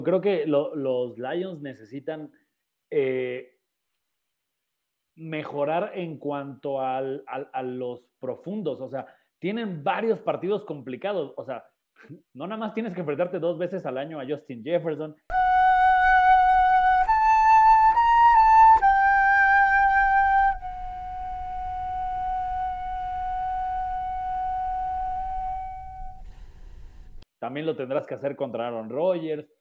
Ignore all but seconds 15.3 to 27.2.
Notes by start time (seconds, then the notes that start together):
15.30 F#5
17.06 A5
17.94 A#5
18.35 A5
18.81 G5
20.54 F#5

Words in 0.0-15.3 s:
Creo que los Lions necesitan eh, mejorar en cuanto a los profundos. O sea, tienen varios partidos complicados. O sea, no nada más tienes que enfrentarte dos veces al año a Justin Jefferson,